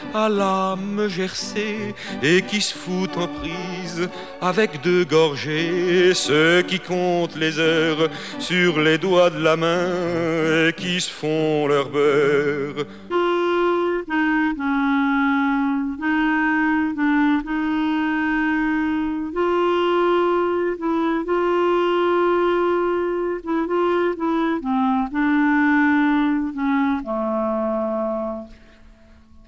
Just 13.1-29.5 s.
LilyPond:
\new Staff \with { instrumentName = "clarinet" } { \time 4/4 \tempo 4 = 125 f'2 dis'4 cis'4~ | cis'2 dis'2 | d'4 dis'2.~ | dis'4 f'2. |
e'4 f'2.~ | f'4. e'8 f'4 e'4 | c'4 d'2. | cis'4 a2. | }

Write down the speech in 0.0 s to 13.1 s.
à l'âme gercée, et qui se foutent en prise avec deux gorgées. Ceux qui comptent les heures sur les doigts de la main et qui se font leur beurre